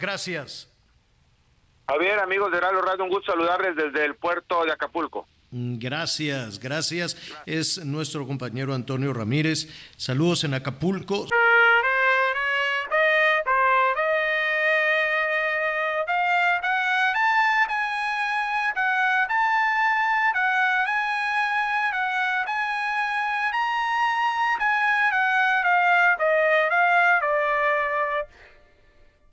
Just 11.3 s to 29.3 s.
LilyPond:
\new Staff \with { instrumentName = "trumpet" } { \time 4/4 \tempo 4 = 113 ais'4 c''4 cis''4 dis''4 | c''4 dis''2.~ | dis''4 f''4 fis''4 a''4 | gis''2 fis''4 a''4~ |
a''4 fis''4 gis''2 | fis''4 gis''2 ais''4~ | ais''4 gis''4 fis''4 f''4 | dis''4 f''4 d''2 | }